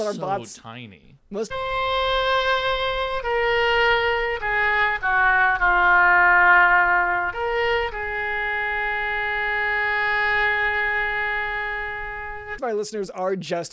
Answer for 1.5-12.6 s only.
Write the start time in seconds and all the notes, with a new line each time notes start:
1.50 C5
3.23 A#4
4.40 G#4
5.02 F#4
5.59 F4
7.33 A#4
7.92 G#4